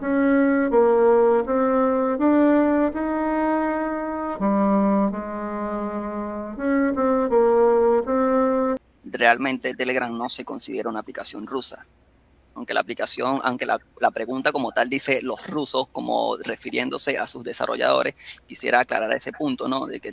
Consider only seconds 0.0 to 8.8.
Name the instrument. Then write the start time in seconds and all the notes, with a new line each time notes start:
bassoon
0.00 C#4
0.71 A#3
1.46 C4
2.18 D4
2.93 D#4
4.39 G3
5.11 G#3
6.56 C#4
6.95 C4
7.29 A#3
8.05 C4